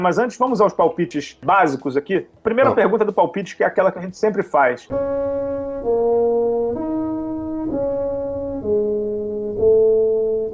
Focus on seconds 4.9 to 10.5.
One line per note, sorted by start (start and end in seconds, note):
4.90 5.83 C#4
5.83 6.75 A#3
6.75 7.68 D#4
7.71 8.62 C#4
8.62 9.55 G#3
9.58 10.52 A3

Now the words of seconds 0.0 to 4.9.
Mas antes, vamos aos palpites básicos aqui. Primeira pergunta do palpite, que é aquela que a gente sempre faz.